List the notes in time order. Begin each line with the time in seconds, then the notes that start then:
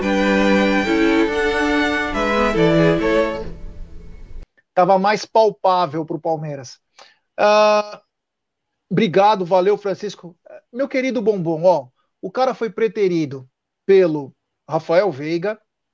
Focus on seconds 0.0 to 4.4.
0.00 G3 D4 B4 G5
0.84 C#4 E4 A4
1.26 D4 F#5
2.13 G#3 B4 E5
2.36 B3
2.52 E3 E4 A4 D5
2.77 G#4
2.99 A3 A4 C#5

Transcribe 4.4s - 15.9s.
estava mais palpável para o Palmeiras. Ah, obrigado, valeu, Francisco. Meu querido Bombom, ó, o cara foi preterido pelo Rafael Veiga,